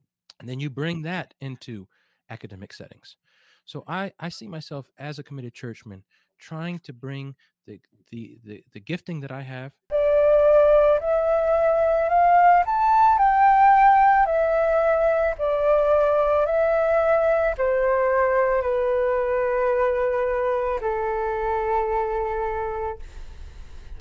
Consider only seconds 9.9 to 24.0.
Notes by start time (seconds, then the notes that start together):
9.90 D5
10.99 E5
12.08 F5
12.65 A5
13.18 G5
14.25 E5
15.38 D5
16.45 E5
17.58 C5
18.61 B4
20.80 A4